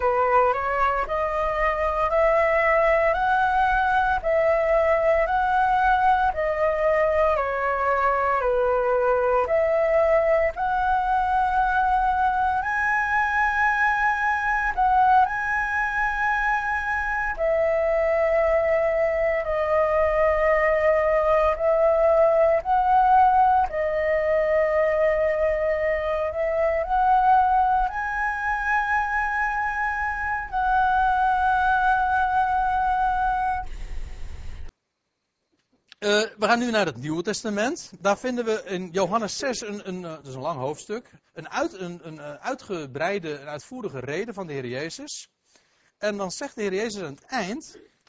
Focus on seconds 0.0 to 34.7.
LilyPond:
\new Staff \with { instrumentName = "flute" } { \time 4/4 \tempo 4 = 57 b'8 cis''8 dis''4 e''4 fis''4 | e''4 fis''4 dis''4 cis''4 | b'4 e''4 fis''2 | gis''2 fis''8 gis''4.~ |
gis''8 e''2 dis''4.~ | dis''8 e''4 fis''4 dis''4.~ | dis''4 e''8 fis''4 gis''4.~ | gis''4 fis''2. | }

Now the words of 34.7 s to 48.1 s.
Uh, we gaan nu naar het Nieuwe Testament. Daar vinden we in Johannes 6, een, een, uh, dat is een lang hoofdstuk, een, uit, een, een uh, uitgebreide en uitvoerige reden van de Heer Jezus. En dan zegt de Heer Jezus aan het eind,